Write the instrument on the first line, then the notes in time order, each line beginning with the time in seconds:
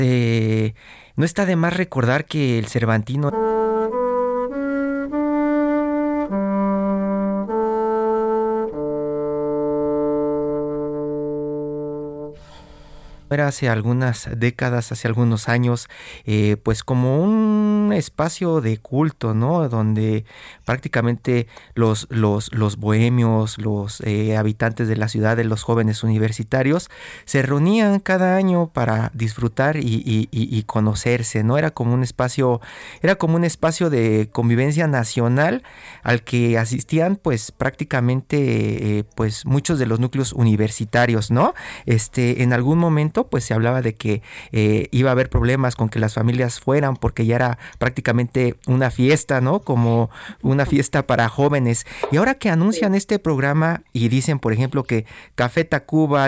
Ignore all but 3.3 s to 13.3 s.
bassoon
3.30 A3
3.89 B3
4.48 C#4
5.09 D4
6.29 G3
7.46 A3
8.71 D3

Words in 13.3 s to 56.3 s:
era hace algunas décadas, hace algunos años, eh, pues como un espacio de culto, ¿no? Donde prácticamente los, los, los bohemios, los eh, habitantes de la ciudad, de los jóvenes universitarios, se reunían cada año para disfrutar y, conocerse, ¿no? Era como un espacio, era como un espacio de convivencia nacional al que asistían, pues prácticamente, eh, pues muchos de los núcleos universitarios ¿no? Este, en algún momento, pues se hablaba de que eh, iba a haber problemas con que las familias fueran porque ya era prácticamente una fiesta, ¿no? Como una fiesta para jóvenes. Y ahora que anuncian este programa y dicen, por ejemplo, que Café Tacuba,